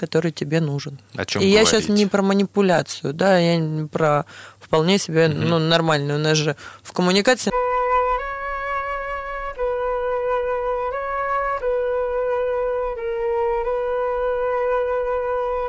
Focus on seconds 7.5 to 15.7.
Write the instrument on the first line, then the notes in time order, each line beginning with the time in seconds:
flute
7.50 B4
8.18 C#5
9.56 B4
10.91 C#5
11.60 B4
12.96 A#4
13.64 B4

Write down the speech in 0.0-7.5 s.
который тебе нужен. О чем И я говорить? сейчас не про манипуляцию, да, я не про вполне себе ну, нормальную. У нас же в коммуникации